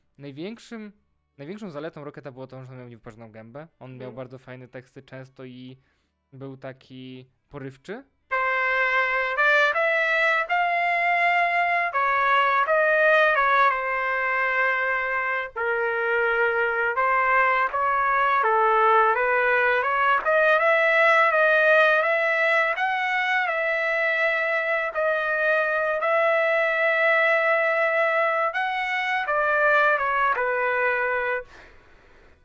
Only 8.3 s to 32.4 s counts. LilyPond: \new Staff \with { instrumentName = "trumpet" } { \time 4/4 \tempo 4 = 83 c''4. d''8 e''4 f''4~ | f''4 cis''4 dis''4 cis''8 c''8~ | c''2 ais'2 | c''4 cis''4 a'4 b'4 |
cis''8 dis''8 e''4 dis''4 e''4 | fis''4 e''2 dis''4~ | dis''8 e''2.~ e''8 | fis''4 d''4 cis''8 b'4. | }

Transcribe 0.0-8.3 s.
największym, największą zaletą Roketa było to, że on miał niewyparzoną gębę. On miał Mhm. bardzo fajne teksty często i był taki porywczy